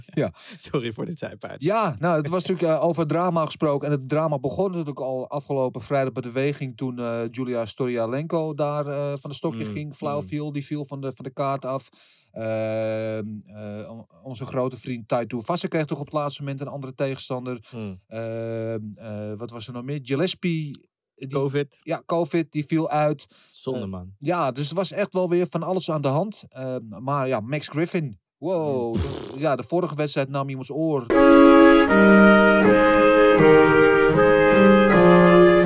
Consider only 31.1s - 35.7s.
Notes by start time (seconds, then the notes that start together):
31.10 C#4 E4 G#4 C#5
31.88 G3 D#4 A#4 D#5
32.63 G#3 G#4 C5
33.37 D#3 G4 A#4
34.13 G#3 G#4 C5
34.53 G3
34.89 F3 F4 D5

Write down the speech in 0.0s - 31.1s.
Ja. Sorry voor dit zijpaard. Ja, nou, het was natuurlijk eh, over drama gesproken. En het drama begon natuurlijk al afgelopen vrijdag bij de weging. Toen eh, Julia Storialenko daar eh, van de stokje Mm, ging. Flauw mm. viel, die viel van de, van de kaart af. Ehm, eh, on- onze grote vriend Taito Vassa kreeg toch op het laatste moment een andere tegenstander. Hmm. Ehm, eh, wat was er nog meer? Gillespie. Die, Covid. Ja, COVID, die viel uit. Zonde Eh, man. Ja, dus er was echt wel weer van alles aan de hand. Ehm, maar ja, Max Griffin. Wow. Ja, de vorige wedstrijd nam iemands oor.